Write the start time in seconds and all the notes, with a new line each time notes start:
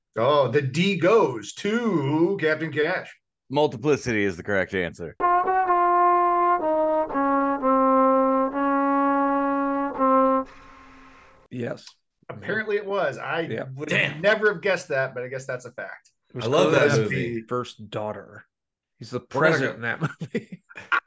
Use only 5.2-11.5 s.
5.20 F4
5.46 F#4
5.66 F4
6.60 D#4
7.13 C#4
7.59 C4
8.51 C#4
9.97 C4